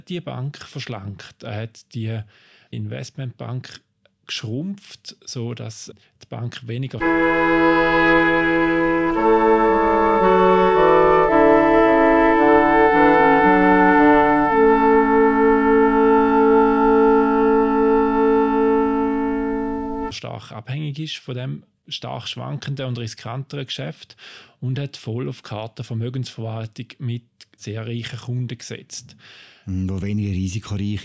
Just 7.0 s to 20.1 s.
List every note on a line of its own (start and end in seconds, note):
7.00 9.15 E3
7.00 10.20 E4
7.00 9.13 G#4
7.00 9.13 B4
9.15 9.69 A3
9.15 20.11 A4
9.15 10.75 C#5
9.69 10.20 G#3
10.20 10.73 F#3
10.20 11.27 F#4
10.73 11.27 E3
10.73 11.27 D5
11.27 11.82 D3
11.27 12.88 E4
11.27 12.34 E5
11.82 12.35 C#3
12.35 12.89 D3
12.35 14.52 F#5
12.89 13.43 E3
12.89 13.16 D4
13.18 13.40 C#4
13.40 13.96 F#3
13.40 14.47 D4
13.96 14.50 D3
14.49 20.11 A3
14.49 20.11 C#4
14.49 20.11 E5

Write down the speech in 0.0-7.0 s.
die Bank verschlankt. Er hat die Investmentbank geschrumpft, so dass die Bank weniger